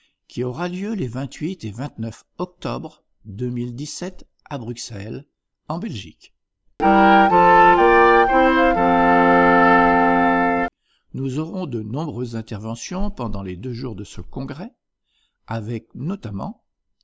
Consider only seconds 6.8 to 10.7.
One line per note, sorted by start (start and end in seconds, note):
6.80 7.29 G3
6.80 7.28 E4
6.80 7.29 A#4
6.80 7.29 G5
7.28 7.77 F3
7.28 8.26 F4
7.28 7.77 A4
7.28 7.76 A5
7.76 8.26 A#3
7.76 8.26 D5
7.76 8.49 G5
8.27 8.75 C4
8.27 8.76 E4
8.27 8.75 C5
8.55 10.68 F5
8.75 10.68 F3
8.75 10.68 C4
8.75 10.68 A4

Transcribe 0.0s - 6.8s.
qui aura lieu les 28 et 29 octobre 2017 à Bruxelles, en Belgique.